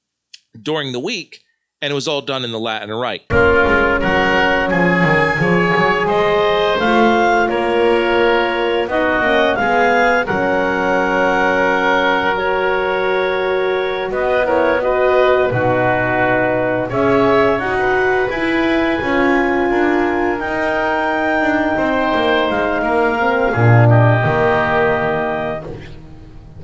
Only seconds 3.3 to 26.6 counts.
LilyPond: <<
  \new Staff \with { instrumentName = "clarinet" } { \time 4/4 \tempo 4 = 86 ais'4 fis''4 gis''2 | dis''4 f''4 cis''2 | dis''4 f''4 fis''2~ | fis''4 cis''2~ cis''8 dis''8 |
cis''8 dis''4 b'2 e''8~ | e''8 fis''4 gis''2~ gis''8~ | gis''8 g''2. f''8~ | f''4. dis''2~ dis''8 | }
  \new Staff \with { instrumentName = "oboe" } { \time 4/4 f'4 ais'4 gis'4 cis''4 | c''2 ais'2 | fis'4 gis'4 ais'2~ | ais'2.~ ais'8 b'8 |
ais'8 b'4 fis'2 cis''8~ | cis''8. b'2~ b'8. ais'8~ | ais'2~ ais'8 c''4. | ais'4 gis'8 g'2~ g'8 | }
  \new Staff \with { instrumentName = "horn" } { \time 4/4 cis'2. gis'4~ | gis'4 f'2. | dis'8 cis'8 b4 cis'2~ | cis'4 fis'2. |
e'8 fis'4 dis'2 gis'8~ | gis'8 fis'4 e'4 f'4.~ | f'8 dis'2.~ dis'8~ | dis'8 c'8 d'4 ais2 | }
  \new Staff \with { instrumentName = "double bass" } { \time 4/4 ais8 gis8 fis4 f8 dis8 f8 fis8 | gis4 a4 ais2 | b8 ais8 gis4 fis2~ | fis2.~ fis8 b8~ |
b4. b,2 cis'8~ | cis'8 dis'4 e'4 cis'4 d'8~ | d'8 dis'4. d'8 c'8 ais8 gis8 | ais4 ais,4 dis2 | }
>>